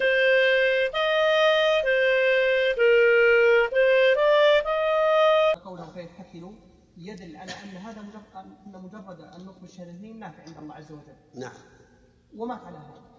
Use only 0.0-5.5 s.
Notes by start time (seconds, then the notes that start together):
0.00 C5
0.92 D#5
1.83 C5
2.77 A#4
3.71 C5
4.15 D5
4.64 D#5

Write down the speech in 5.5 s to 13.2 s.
قوله فيتكلوا يدل على أن هذا مجرد أن مجرد النطق بالشهادتين نافع عند الله عز وجل. نعم. ومات على هذا؟